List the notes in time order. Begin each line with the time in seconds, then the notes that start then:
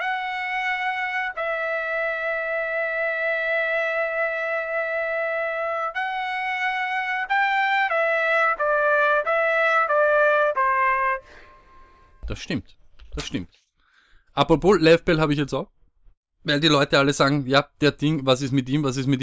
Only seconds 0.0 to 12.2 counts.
0.00 F#5
1.36 E5
5.94 F#5
7.29 G5
7.89 E5
8.58 D5
9.25 E5
9.88 D5
10.55 C5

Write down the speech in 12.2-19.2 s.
Das stimmt. Das stimmt. Apropos Left Bell habe ich jetzt auch. Weil die Leute alle sagen, ja, der Ding, was ist mit ihm, was ist mit